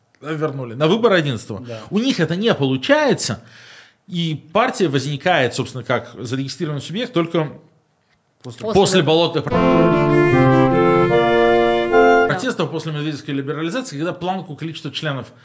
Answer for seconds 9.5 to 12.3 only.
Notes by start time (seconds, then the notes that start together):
9.50 F3 A3 C4 F4
9.72 E3
9.89 D3 D4
10.09 F4
10.30 C3 C4 G4
10.50 E4
10.70 F3 F4 A4
11.07 A#3 D5
11.89 A3 C4 F5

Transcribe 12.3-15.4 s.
протестов, после медведевской либерализации, когда планку количества членов